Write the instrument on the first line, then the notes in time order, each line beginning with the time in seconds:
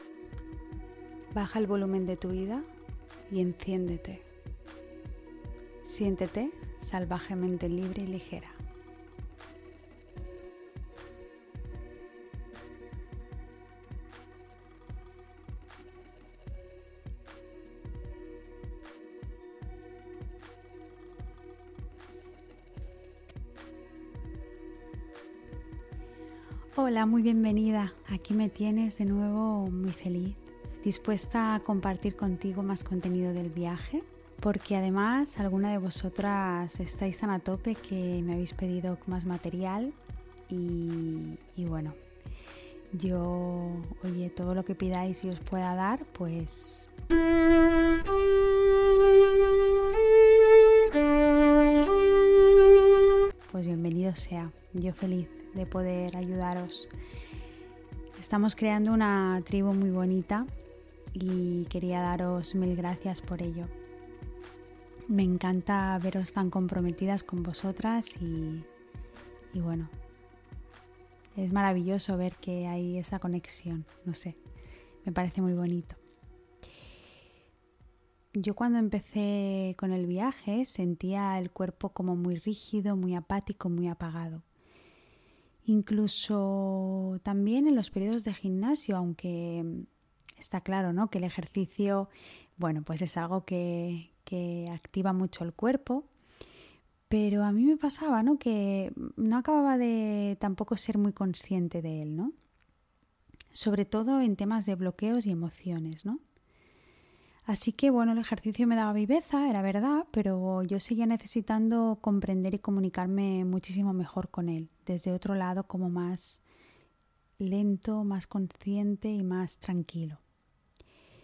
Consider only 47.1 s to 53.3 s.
viola
47.10 E4
48.06 G4
49.93 A4
50.93 D4
51.86 G4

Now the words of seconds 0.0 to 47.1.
Baja el volumen de tu vida y enciéndete. Siéntete salvajemente libre y ligera. Hola, muy bienvenida. Aquí me tienes de nuevo muy feliz, dispuesta a compartir contigo más contenido del viaje, porque además alguna de vosotras estáis tan a tope que me habéis pedido más material y, y bueno, yo, oye, todo lo que pidáis y os pueda dar, pues,